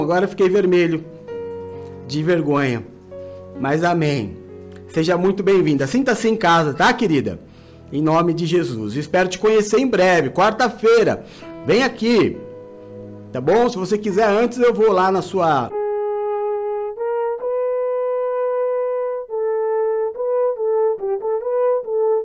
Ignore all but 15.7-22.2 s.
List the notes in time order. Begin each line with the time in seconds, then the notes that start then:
15.70 G#4
16.96 A#4
17.40 B4
19.29 A4
20.15 B4
20.56 A4
20.98 G4
21.20 A4
21.41 B4
21.83 A4